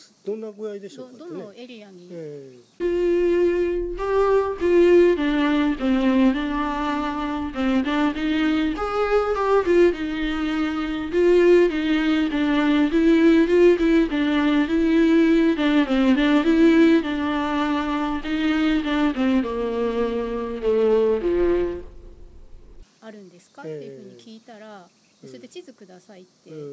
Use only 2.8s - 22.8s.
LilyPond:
\new Staff \with { instrumentName = "viola" } { \time 4/4 \tempo 4 = 101 f'2 g'4 f'4 | d'4 c'4 d'2 | c'8 d'8 dis'4 gis'4 g'8 f'8 | dis'2 f'4 dis'4 |
d'4 e'4 f'8 e'8 d'4 | e'4. d'8 c'8 d'8 e'4 | d'2 dis'4 d'8 c'8 | ais2 a4 f4 | }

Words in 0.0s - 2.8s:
どんな具合でしょうどかってね。どのエリアにえ